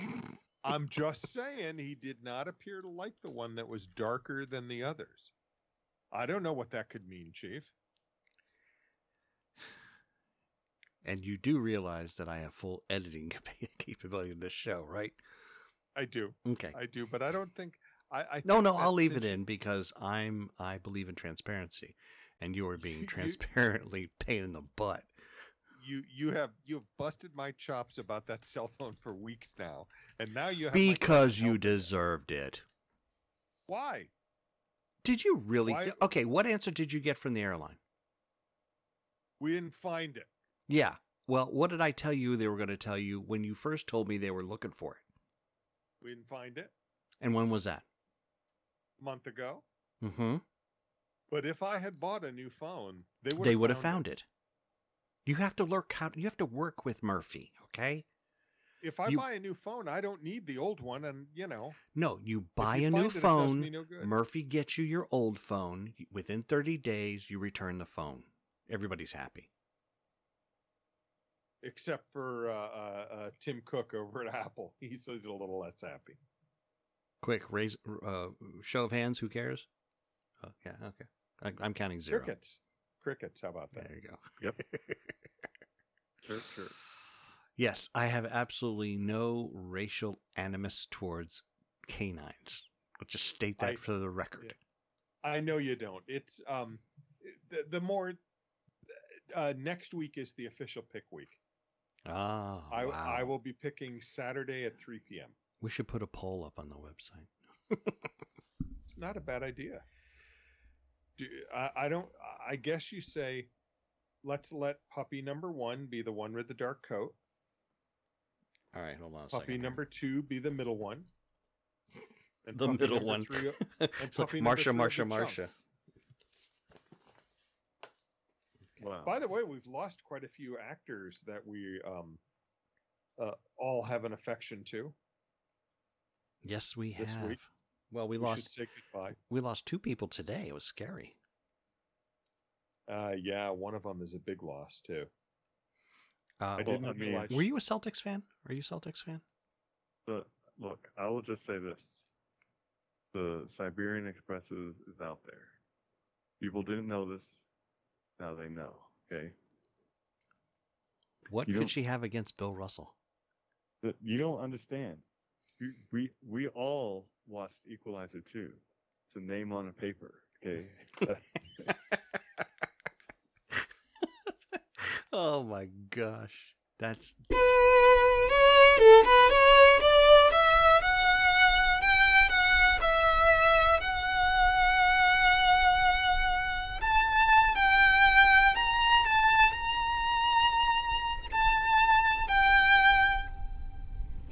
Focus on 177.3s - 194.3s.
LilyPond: \new Staff \with { instrumentName = "violin" } { \time 4/4 \tempo 4 = 120 b'2 cis''4 a'8 b'8 | cis''4 d''4 e''4 fis''4~ | fis''4 g''4 fis''4 e''4~ | e''4 fis''2.~ |
fis''2. a''4~ | a''8 g''2 ais''4 a''8~ | a''8 ais''2.~ ais''8 | a''2 g''2 | }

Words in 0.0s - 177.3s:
I'm just saying he did not appear to like the one that was darker than the others. I don't know what that could mean, Chief. And you do realize that I have full editing capability in this show, right? I do, Okay. I do, but I don't think I. I No, think no, I'll leave it in because I'm I believe in transparency, and you are being transparently pain in the butt. You you have you have busted my chops about that cell phone for weeks now, and now you have Because you deserved it. why? Did you really? Why- thi- okay, what answer did you get from the airline? We didn't find it. Yeah. Well, what did I tell you they were going to tell you when you first told me they were looking for it? We didn't find it And when was that? a month ago. Mm-hmm. But if I had bought a new phone, they would They would have found it. You have to lurk how you have to work with Murphy, okay? If I You- buy a new phone, I don't need the old one, and you know, No, you buy you a new phone. no. Murphy gets you your old phone. Within 30 days, you return the phone. Everybody's happy. except for uh, uh, uh, Tim Cook over at Apple. He's, he's a little less happy. Quick, raise uh, show of hands. Who cares? Oh, yeah, okay. I, I'm counting zero. Crickets. Crickets. How about that? There you go. Yep. Sure, sure. Yes, I have absolutely no racial animus towards canines. I'll just state that I- for the record. I know you don't. It's um, the, the more uh, next week is the official pick week. Ah, I wow. I will be picking Saturday at 3 p.m. We should put a poll up on the website. It's not a bad idea. Do, I, I don't. I guess you say, let's let puppy number one be the one with the dark coat. All right, hold on a Puppy second. number two be the middle one. And The middle one. three- Look, puppy Marsha, Marsha, Marsha. Wow. By the way, we've lost quite a few actors that we um, uh, all have an affection to. Yes, we This have. week. Well, we, We, lost should say goodbye. we lost two people today. It was scary. Uh, yeah, one of them is a big loss too. Uh, I didn't I mean- realize. were you a Celtics fan? Are you a Celtics fan? But look, I will just say this: the Siberian Express is, is out there. People didn't know this. Now they know. Okay, What You could she have against Bill Russell? That- you don't understand. You, we we all watched Equalizer 2. It's a name on a paper. Okay, oh my gosh, that's